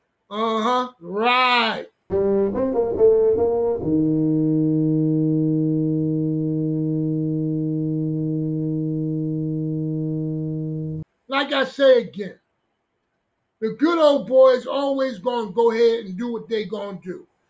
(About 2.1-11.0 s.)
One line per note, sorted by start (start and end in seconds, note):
2.10 2.51 G3
2.54 2.74 C4
2.74 2.95 A#3
2.96 3.37 A3
3.37 3.79 A#3
3.82 11.03 D#3